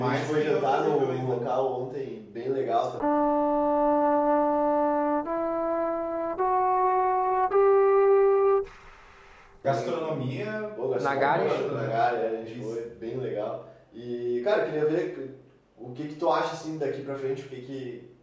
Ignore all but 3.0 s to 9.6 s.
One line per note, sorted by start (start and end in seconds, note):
3.00 5.24 D4
5.24 6.38 E4
6.38 7.50 F#4
7.50 8.63 G4